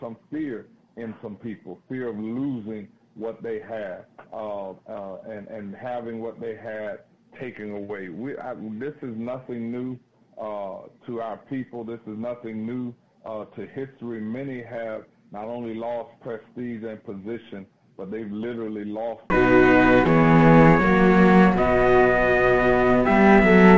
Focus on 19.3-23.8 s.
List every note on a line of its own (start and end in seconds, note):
19.30 20.04 B2
19.30 20.05 D#4
19.30 20.04 F#4
19.30 20.05 B4
20.04 20.79 E3
20.04 20.81 B3
20.04 20.79 G#4
20.04 21.55 C#5
20.79 21.54 F#3
20.79 21.57 A#3
20.79 23.04 F#4
21.54 23.04 B2
21.54 23.77 B3
21.54 23.05 D#5
23.04 23.42 G3
23.04 23.41 G4
23.04 23.77 E5
23.42 23.77 F#3
23.42 23.77 A4